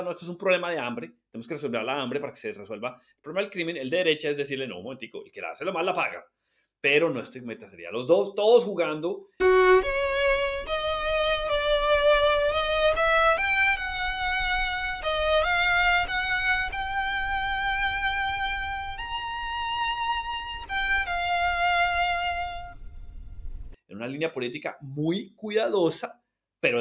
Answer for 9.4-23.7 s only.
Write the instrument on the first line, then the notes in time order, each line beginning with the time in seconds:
violin
9.40 F#4
9.82 C#5
10.66 D#5
11.48 D5
12.52 D#5
12.95 E5
13.37 G5
13.77 F#5
15.02 D#5
15.43 F5
16.07 F#5
16.71 G5
18.97 A#5
20.69 G5
21.06 F5